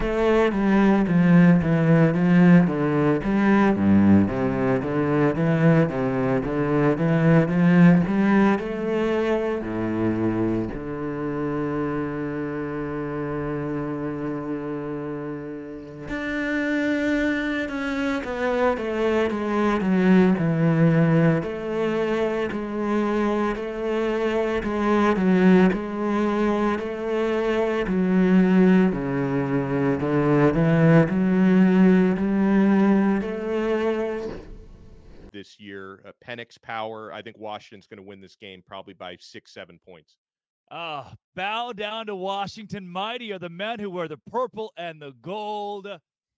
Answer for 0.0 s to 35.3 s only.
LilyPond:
\new Staff \with { instrumentName = "cello" } { \time 4/4 \tempo 4 = 56 a8 g8 f8 e8 f8 d8 g8 g,8 | c8 d8 e8 c8 d8 e8 f8 g8 | a4 a,4 d2~ | d2. d'4~ |
d'8 cis'8 b8 a8 gis8 fis8 e4 | a4 gis4 a4 gis8 fis8 | gis4 a4 fis4 cis4 | d8 e8 fis4 g4 a4 | }